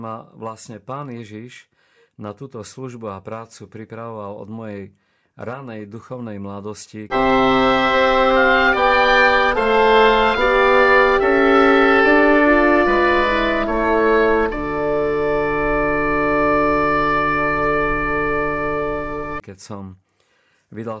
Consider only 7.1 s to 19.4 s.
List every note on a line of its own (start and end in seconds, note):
7.10 7.92 C3
7.10 9.53 G4
7.10 8.72 C5
7.10 8.34 E5
7.92 8.74 C4
8.35 8.76 F5
8.72 9.56 B3
8.72 9.54 D5
8.72 9.55 G5
9.53 10.35 A3
9.53 10.36 A4
9.53 10.37 C5
9.53 11.19 F5
10.35 11.17 B3
10.35 12.44 G4
10.35 11.21 D5
11.19 12.03 C#4
11.19 12.85 A4
11.19 12.01 E5
12.04 12.86 D4
12.04 13.66 D5
12.45 13.27 F4
12.86 13.67 G#3
12.86 13.66 B4
13.27 14.50 E4
13.66 14.50 A3
13.66 19.40 A4
13.66 14.48 C#5
14.50 19.40 D3
14.50 19.40 F#4
14.50 19.40 D5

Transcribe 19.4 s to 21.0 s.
keď som vydal